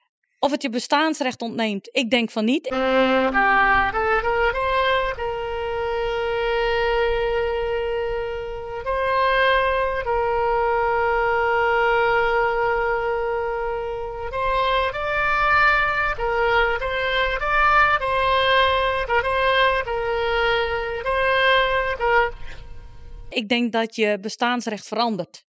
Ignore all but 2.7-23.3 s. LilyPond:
\new Staff \with { instrumentName = "oboe" } { \time 4/4 \tempo 4 = 98 c'4 g'4 a'8 ais'8 c''4 | ais'1~ | ais'2 c''2 | ais'1~ |
ais'2. c''4 | d''2 ais'4 c''4 | d''4 c''4.~ c''16 ais'16 c''4 | ais'2 c''4. ais'8 | }